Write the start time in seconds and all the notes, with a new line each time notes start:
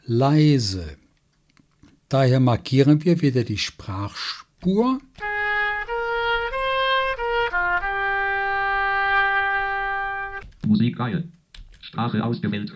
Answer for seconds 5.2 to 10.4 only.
5.20 G#4
5.87 A#4
6.51 C5
7.17 A#4
7.51 F4
7.80 G4